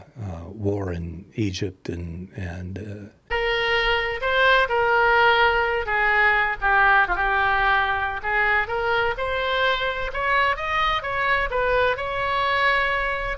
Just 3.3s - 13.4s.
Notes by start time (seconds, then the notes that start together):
3.30 A#4
4.21 C5
4.68 A#4
5.86 G#4
6.61 G4
7.07 F4
7.15 G4
8.22 G#4
8.67 A#4
9.17 C5
10.13 C#5
10.56 D#5
11.02 C#5
11.50 B4
11.96 C#5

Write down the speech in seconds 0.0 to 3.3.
uh, war in Egypt and and uh,